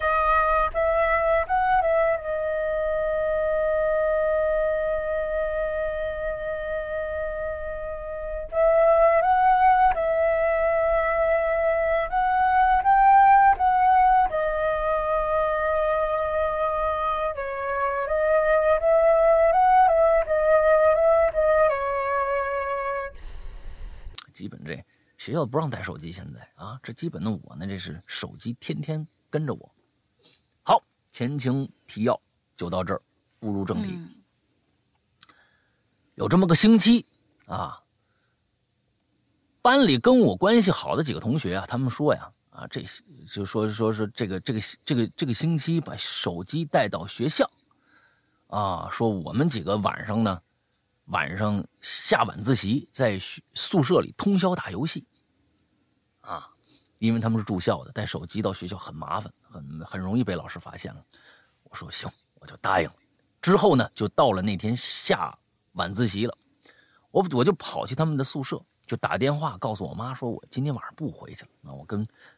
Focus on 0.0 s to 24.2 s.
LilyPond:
\new Staff \with { instrumentName = "flute" } { \time 4/4 \tempo 4 = 83 dis''4 e''4 fis''8 e''8 dis''4~ | dis''1~ | dis''2.~ dis''8. e''16~ | e''8. fis''4 e''2~ e''16~ |
e''8. fis''4 g''4 fis''4 dis''16~ | dis''1 | cis''4 dis''4 e''4 fis''8 e''8 | dis''4 e''8 dis''8 cis''2 | }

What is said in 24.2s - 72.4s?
基本这学校不让带手机。现在啊，这基本的我呢，这是手机天天跟着我。好，前情提要就到这儿，步入正题。有这么个星期啊，班里跟我关系好的几个同学啊，他们说呀，啊，这就说说是这个这个这个这个星期把手机带到学校，啊，说我们几个晚上呢。晚上下晚自习，在宿舍里通宵打游戏，啊，因为他们是住校的，带手机到学校很麻烦，很很容易被老师发现了。我说行，我就答应了。之后呢，就到了那天下晚自习了，我我就跑去他们的宿舍，就打电话告诉我妈，说我今天晚上不回去了，那我跟